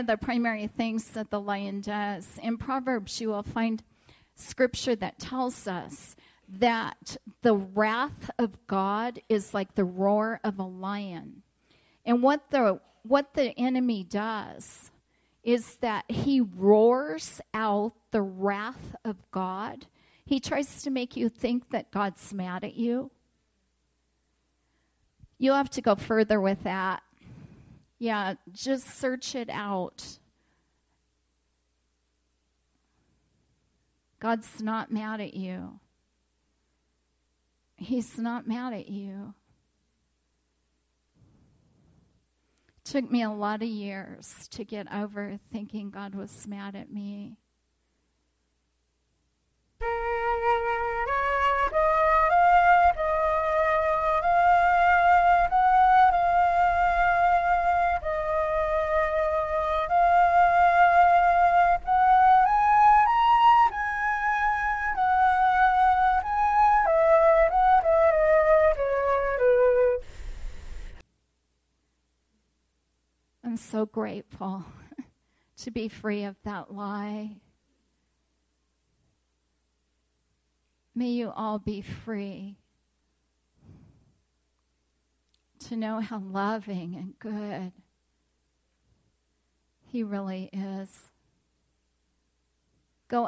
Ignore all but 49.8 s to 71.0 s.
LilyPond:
\new Staff \with { instrumentName = "flute" } { \time 4/4 \tempo 4 = 95 ais'2 cis''4 dis''4 | f''4 dis''2 f''4~ | f''4 fis''4 f''2~ | f''4 dis''2. |
f''2. fis''4 | gis''4 ais''4 gis''2 | fis''2 gis''4 e''4 | fis''8 e''8 dis''4 cis''4 b'4 | }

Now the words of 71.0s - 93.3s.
I'm so grateful to be free of that lie. May you all be free to know how loving and good He really is. Go